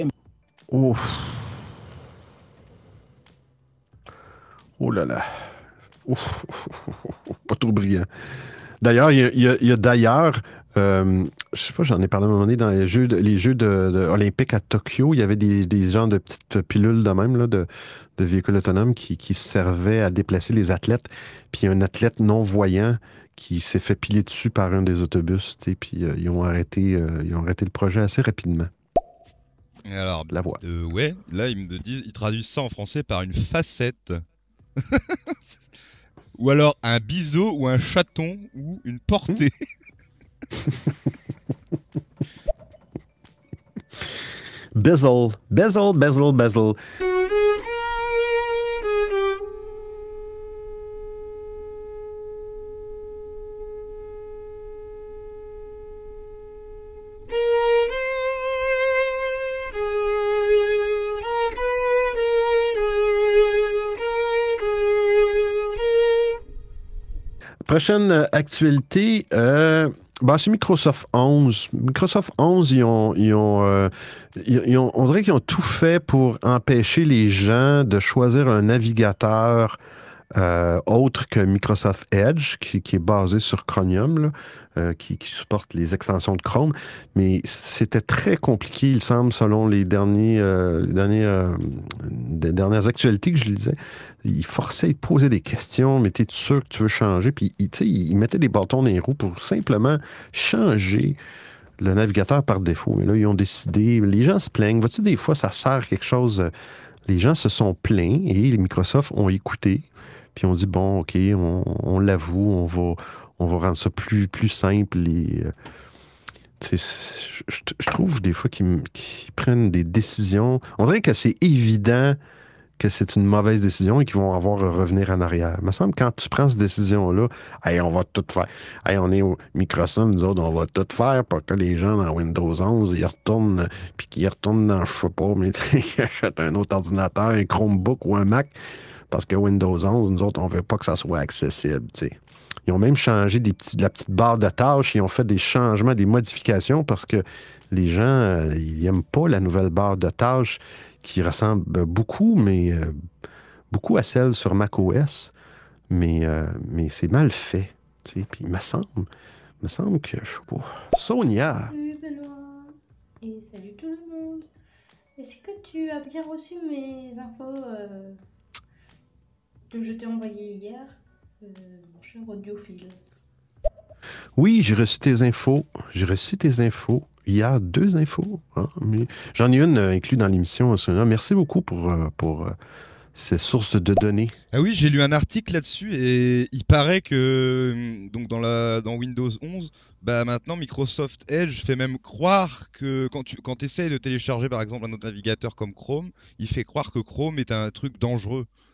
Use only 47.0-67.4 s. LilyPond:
\new Staff \with { instrumentName = "violin" } { \time 4/4 \tempo 4 = 99 fis'8 gis'8 ais'2 gis'8 g'8 | gis'1~ | gis'1~ | gis'1~ |
gis'4 ais'4 c''2~ | c''4 gis'2~ gis'8 ais'8 | b'4 ais'4 gis'2 | ais'4 gis'2 ais'4 | }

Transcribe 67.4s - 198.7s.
Prochaine actualité, euh, bah, c'est Microsoft 11. Microsoft 11, ils ont, ils ont, euh, ils- ils ont- on dirait qu'ils ont tout fait pour empêcher les gens de choisir un navigateur euh, autre que Microsoft Edge, qui, est basé sur Chromium, euh, qui, supporte les extensions de Chrome. Mais c'était très compliqué, il semble, selon les derniers, euh, dernières actualités que je lisais. Il forçait, te posait des questions, mais t'es sûr que tu veux changer? Puis, tu sais, des bâtons dans les roues pour simplement changer le navigateur par défaut. Mais là, ils ont décidé, les gens se plaignent. Vois-tu, des fois, ça sert quelque chose? Les gens se sont plaints et Microsoft ont écouté. Puis on dit, bon, OK, on, l'avoue, on va, on va rendre ça plus, plus simple. Euh, je, trouve des fois qu'ils prennent des décisions. On dirait que c'est évident que c'est une mauvaise décision et qu'ils vont avoir à revenir en arrière. Il me semble que quand tu prends cette décision-là, hey, on va tout faire. Hey, on est au Microsoft, nous autres, on va tout faire pour que les gens dans Windows 11 ils retournent, puis qu'ils retournent dans, je sais pas, mais ils achètent un autre ordinateur, un Chromebook ou un Mac, parce que Windows 11, nous autres, on veut pas que ça soit accessible. Ils ont même changé la petite barre de tâches. Ils ont fait des changements, des modifications parce que les gens, euh, ils n'aiment pas la nouvelle barre de tâches qui ressemble beaucoup, mais euh, beaucoup à celle sur macOS. Mais, euh, mais c'est mal fait. Puis il me semble, me semble que, je pas, Sonia. Salut Benoît et salut tout le monde. Est-ce que tu as bien reçu mes infos euh, que je t'ai envoyées hier, euh, mon cher audiophile Oui, j'ai reçu tes infos. J'ai reçu tes infos. Il y a deux infos. hein, J'en ai une euh, inclue dans l'émission. Sonia. Merci beaucoup pour, euh, pour euh, ces sources de données. Ah oui, j'ai lu un article là-dessus et il paraît que donc dans la dans Windows 11, bah maintenant Microsoft Edge fait même croire que quand tu quand essayes de télécharger par exemple un autre navigateur comme Chrome, il fait croire que Chrome est un truc dangereux.